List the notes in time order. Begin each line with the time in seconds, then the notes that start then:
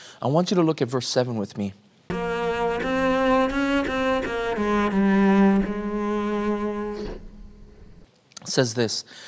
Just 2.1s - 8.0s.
2.10 A#3
2.83 C4
3.50 C#4
3.87 C4
4.25 A#3
4.56 G#3
4.91 G3
5.65 G#3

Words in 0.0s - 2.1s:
I want you to look at verse 7 with me.